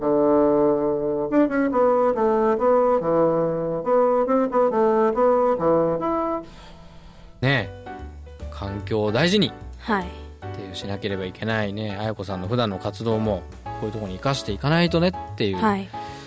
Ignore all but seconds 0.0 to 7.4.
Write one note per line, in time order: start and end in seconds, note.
0.00 1.29 D3
1.30 1.48 D4
1.48 1.69 C#4
1.71 2.14 B3
2.14 2.57 A3
2.57 3.00 B3
3.00 3.83 E3
3.83 4.26 B3
4.26 4.47 C4
4.51 4.70 B3
4.70 5.13 A3
5.13 5.56 B3
5.58 5.98 E3
5.98 6.41 E4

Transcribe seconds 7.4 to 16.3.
ね環境を大事に。はい。っていうしなければいけないね。綾子さんの普段の活動もこういうところに生かしていかないとねっていうはい。